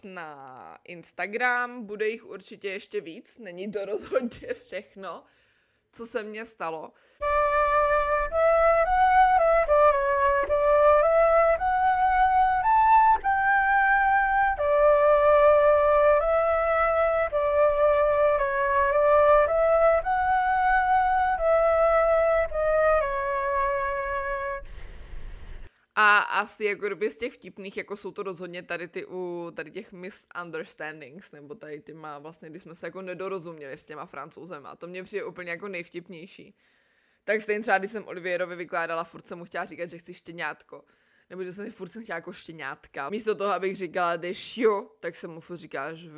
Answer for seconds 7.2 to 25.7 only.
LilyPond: \new Staff \with { instrumentName = "flute" } { \time 4/4 \tempo 4 = 110 d''2 e''4 fis''4 | e''8 d''8 cis''4 d''4 e''4 | fis''2 a''4 g''4~ | g''4. d''2~ d''8~ |
d''8 e''2 d''4.~ | d''8 cis''4 d''4 e''4 fis''8~ | fis''2 e''2 | dis''4 cis''2. | }